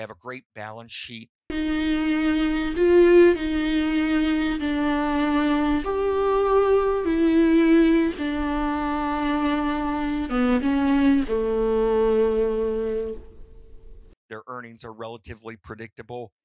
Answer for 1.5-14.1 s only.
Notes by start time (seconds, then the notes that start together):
1.50 D#4
2.76 F4
3.35 D#4
4.59 D4
5.84 G4
7.04 E4
8.18 D4
10.29 B3
10.61 C#4
11.28 A3